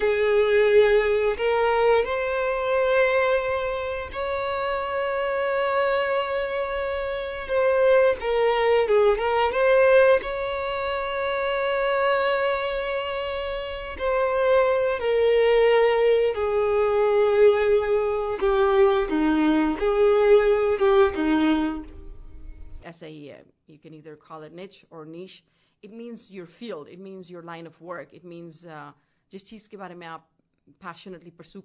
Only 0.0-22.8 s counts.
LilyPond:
\new Staff \with { instrumentName = "violin" } { \time 4/4 \tempo 4 = 88 gis'2 ais'4 c''4~ | c''2 cis''2~ | cis''2. c''4 | ais'4 gis'8 ais'8 c''4 cis''4~ |
cis''1~ | cis''8 c''4. ais'2 | gis'2. g'4 | dis'4 gis'4. g'8 dis'4 | }